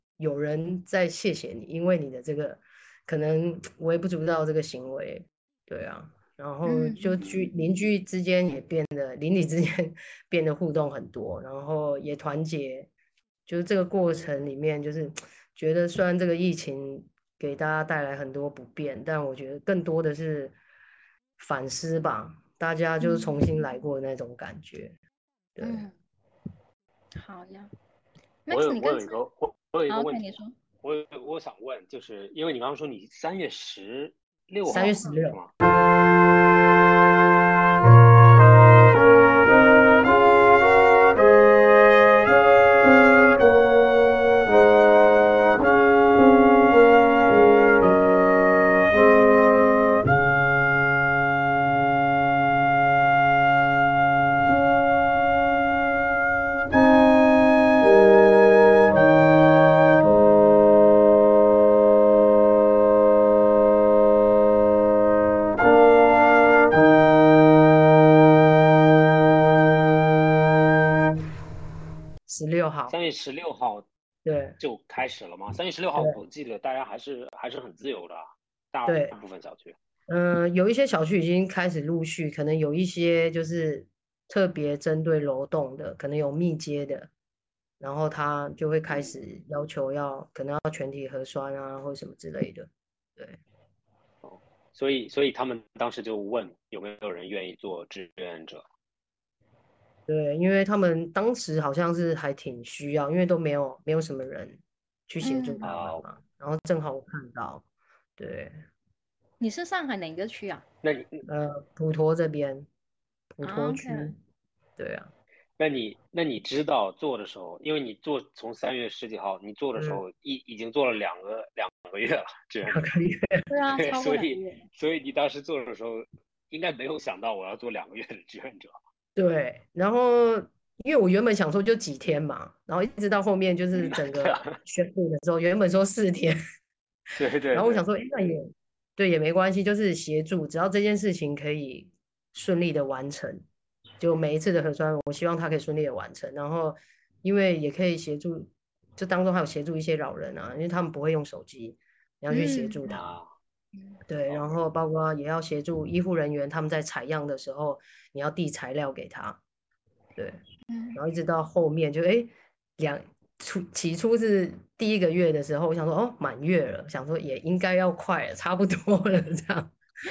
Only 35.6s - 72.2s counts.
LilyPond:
<<
  \new Staff \with { instrumentName = "trumpet" } { \time 4/4 \tempo 4 = 54 c''2 cis''8 c''8 ais'4 | f''4 dis''4 f''4 fis''4~ | fis''4 f''2 dis''4~ | dis''4 f''2.~ |
f''2. gis''4~ | gis''4 g''4 gis''2~ | gis''2. f''4 | g''1 | }
  \new Staff \with { instrumentName = "horn" } { \time 4/4 a'2 ais'2 | gis'8 ais'8 c''4 cis''2 | c''4 gis'4 ais'2 | gis'1~ |
gis'1 | ais'4 cis''4 c''2~ | c''2. ais'4~ | ais'1 | }
  \new Staff \with { instrumentName = "trombone" } { \time 4/4 f'2~ f'8 dis'8 cis'8 dis'8 | f'8 fis'8 gis'2 ais'4 | dis'4 cis'2. | c'4 cis'2.~ |
cis'2. dis'4~ | dis'1~ | dis'2. d'4 | dis'1 | }
  \new Staff \with { instrumentName = "tuba" } { \time 4/4 f2 ais,4 ais8 c'8 | cis'4 gis4 cis'8 c'8 ais4 | gis4 cis'8 c'8 ais8 gis8 fis4 | gis4 cis2.~ |
cis4 cis'2 c'4 | g4 dis4 gis2~ | gis2. ais4 | dis1 | }
>>